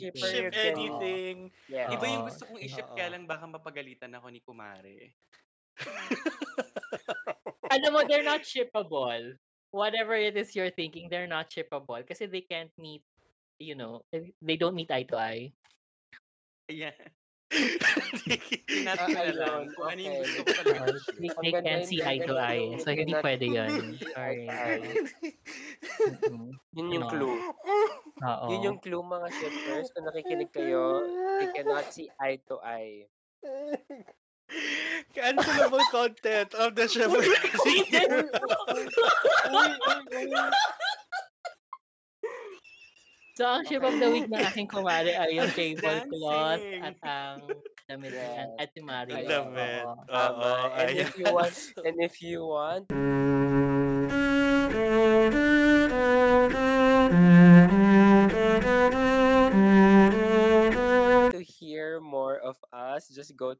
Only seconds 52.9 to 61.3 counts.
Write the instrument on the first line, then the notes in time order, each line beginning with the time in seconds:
cello
52.90 C#3
54.09 C#4
54.72 A3
55.32 D4
55.89 B3
56.52 C4
57.10 F3
57.68 G3
58.32 A3
58.62 B3
58.92 C4
59.51 G3
60.11 A3
60.73 B3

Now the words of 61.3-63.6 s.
to hear more of us, just go